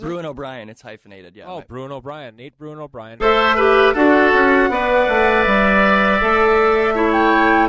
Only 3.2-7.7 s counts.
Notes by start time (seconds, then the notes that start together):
3.20 A3 A4 C5 E5
3.56 G4 B4
3.93 D4 F#4 A4 F#5
4.33 C#4
4.69 B3 B4 D5
5.08 A3
5.43 G3 E5
6.21 A3 A4
6.95 E4 C#5
7.12 G5